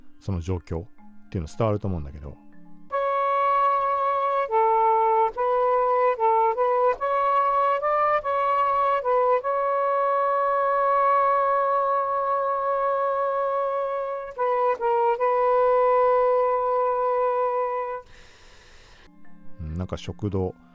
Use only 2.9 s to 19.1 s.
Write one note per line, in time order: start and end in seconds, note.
2.90 4.48 C#5
4.48 5.30 A4
5.35 6.16 B4
6.16 6.54 A4
6.54 6.95 B4
6.98 7.80 C#5
7.80 8.21 D5
8.21 9.02 C#5
9.02 9.40 B4
9.40 14.34 C#5
14.36 14.77 B4
14.78 15.17 A#4
15.17 18.05 B4